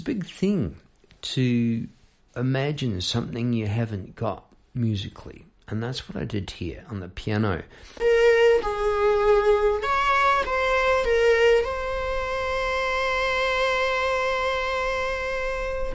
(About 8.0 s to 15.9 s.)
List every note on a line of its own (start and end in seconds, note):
8.00 8.61 A#4
8.62 9.82 G#4
9.82 10.44 C#5
10.45 11.04 C5
11.04 11.64 A#4
11.64 15.93 C5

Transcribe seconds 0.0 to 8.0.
big thing to imagine something you haven't got musically. And that's what I did here on the piano.